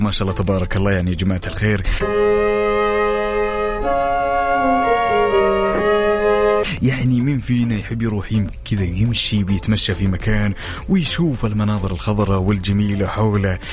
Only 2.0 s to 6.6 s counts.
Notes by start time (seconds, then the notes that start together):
2.00 G#3 G#4 C5 D#5
3.81 C#4 C#5 F5
4.61 C4
4.83 A#3 A#4
5.08 G#3
5.29 G3 D#5
5.75 G#3 G#4
6.19 C5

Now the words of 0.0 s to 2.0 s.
ما شاء الله تبارك الله. يعني يا جماعة الخير.